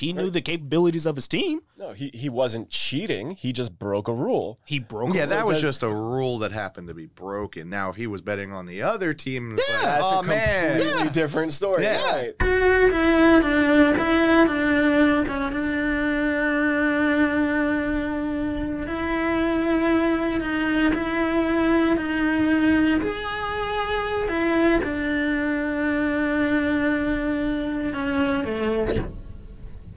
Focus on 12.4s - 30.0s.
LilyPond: \new Staff \with { instrumentName = "cello" } { \time 4/4 \tempo 4 = 116 fis'4 e'4 d'4 e'4 | d'4. cis'8 d'2~ | d'1~ | d'8 e'2. dis'8~ |
dis'8 e'2 dis'4.~ | dis'8 gis'2~ gis'8 e'4 | d'1~ | d'2 cis'4 a4 | }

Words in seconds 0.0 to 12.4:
He knew the capabilities of his team. no, he, he wasn't cheating. He just broke a rule. He broke. Yeah, his- that was just a rule that happened to be broken. Now, if he was betting on the other team, it's like, That's oh a man, completely different story. Yeah. Right.